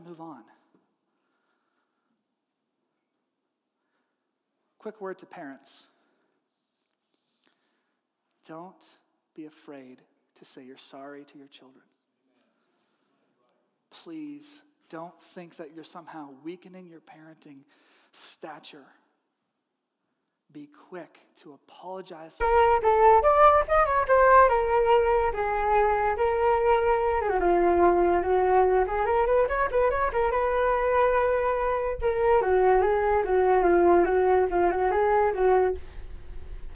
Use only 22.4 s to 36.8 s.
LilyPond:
\new Staff \with { instrumentName = "flute" } { \time 4/4 \tempo 4 = 144 ais'4 a'4 d''4 dis''8 cis''8 | c''4 ais'2 gis'4~ | gis'4 ais'2~ ais'8 gis'16 fis'16 | f'2 fis'4. gis'8 |
ais'8 b'8 cis''8 b'8 cis''8 ais'8 b'4~ | b'2. ais'4 | fis'4 gis'4 fis'4 f'4 | fis'4 f'8 fis'8 gis'4 fis'4 | }